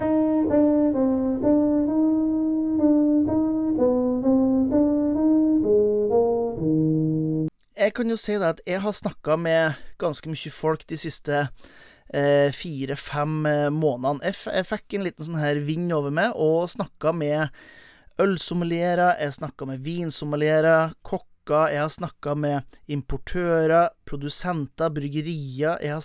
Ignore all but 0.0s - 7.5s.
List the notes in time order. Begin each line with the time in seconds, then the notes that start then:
0.00 D#4
0.49 D4
0.93 C4
1.42 D4
1.87 D#4
2.78 D4
3.27 D#4
3.78 B3
4.22 C4
4.71 D4
5.14 D#4
5.63 G#3
6.10 A#3
6.57 D#3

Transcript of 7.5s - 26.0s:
jeg kan jo si det at jeg har snakka med ganske mye folk de siste eh, fire-fem månedene. Jeg, jeg, fikk en liten sånn her vind over meg, og snakka med ølsommelierer, jeg snakka med vinsommelierer, kokk jeg har snakka med importører, produsenter, bryggerier, jeg har